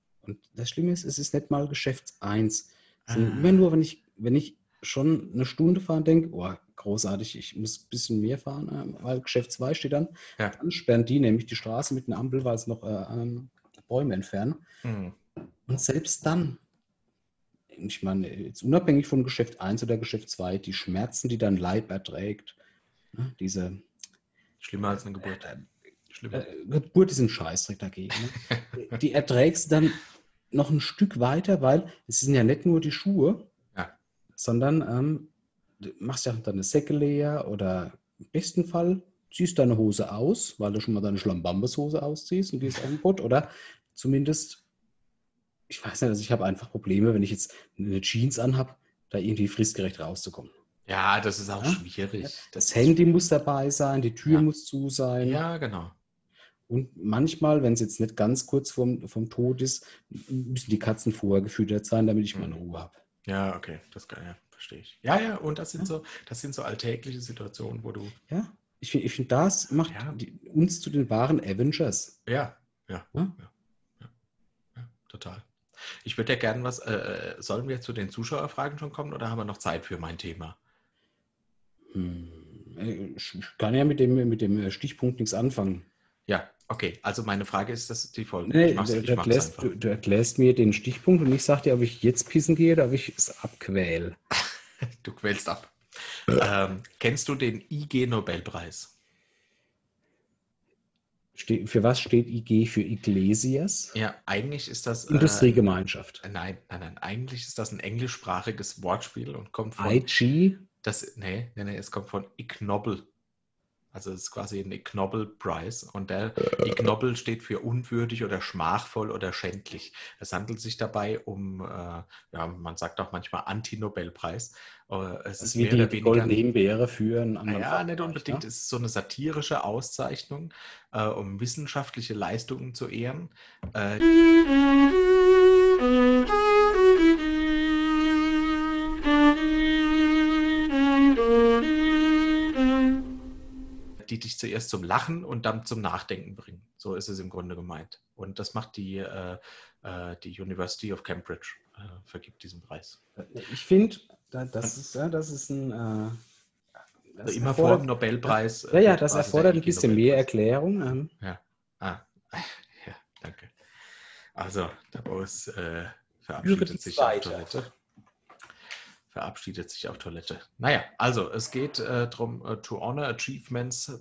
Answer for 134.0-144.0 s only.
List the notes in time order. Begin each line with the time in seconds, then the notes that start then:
134.00 E4
134.45 C#4
134.90 F#4
135.79 B3
136.28 G#4
136.74 F#4
136.97 E4
137.17 D#4
139.04 D4
139.35 D#4
140.69 C#4
141.16 A#3
141.62 D#4
142.54 C4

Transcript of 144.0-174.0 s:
die dich zuerst zum Lachen und dann zum Nachdenken bringen. So ist es im Grunde gemeint. Und das macht die, äh, äh, die University of Cambridge, äh, vergibt diesen Preis. Ich finde, das ist, ja, das ist ein. Äh, das Also immer vor dem Nobelpreis. ja, äh, ja, wird das erfordert der ein bisschen mehr. Erklärung. Ähm, Ah, ja, danke. Also, der Boris äh, verabschiedet sich auf. Toilette. Verabschiedet sich auf Toilette. Naja, also es geht äh, darum, äh, to honor achievements